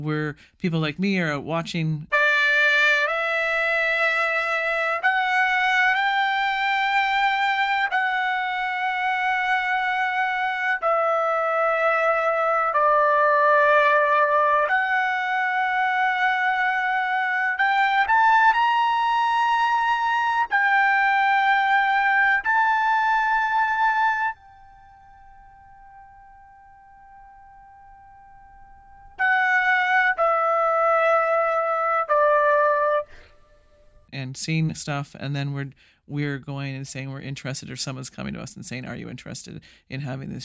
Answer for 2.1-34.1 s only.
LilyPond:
\new Staff \with { instrumentName = "trumpet" } { \time 4/4 \tempo 4 = 62 d''4 e''2 fis''4 | g''2 fis''2~ | fis''4 e''2 d''4~ | d''4 fis''2. |
g''8 a''8 ais''2 g''4~ | g''4 a''2 g''4~ | g''1 | fis''4 e''2 d''4 | }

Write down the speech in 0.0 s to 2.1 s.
we're people like me are out watching